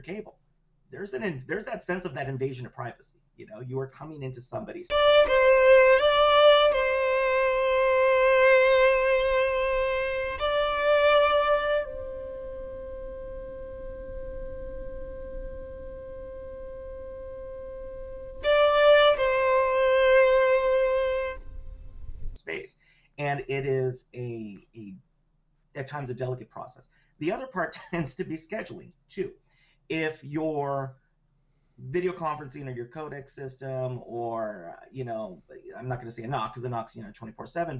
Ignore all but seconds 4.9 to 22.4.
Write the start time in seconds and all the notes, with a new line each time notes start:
4.90 D5
5.27 C5
5.99 D5
6.72 C5
10.39 D5
11.84 C5
18.43 D5
19.17 C5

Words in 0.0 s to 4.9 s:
cable there's an there's that sense of that invasion of privacy you know you are coming into somebody's